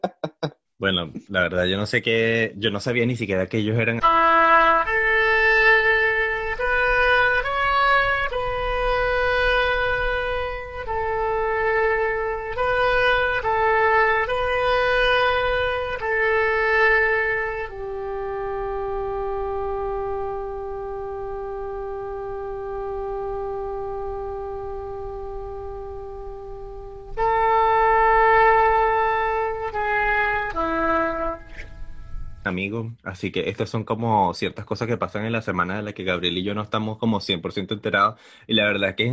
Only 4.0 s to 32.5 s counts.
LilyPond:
\new Staff \with { instrumentName = "oboe" } { \time 4/4 \tempo 4 = 70 e'4 a'2 b'4 | cis''4 b'2. | a'2 b'4 a'4 | b'2 a'2 |
g'1~ | g'1~ | g'2. a'4~ | a'2 gis'4 e'4 | }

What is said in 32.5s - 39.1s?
amigos, así que estas son como ciertas cosas que pasan en la semana en la que Gabriel y yo no estamos como 100% enterados, y la verdad es que es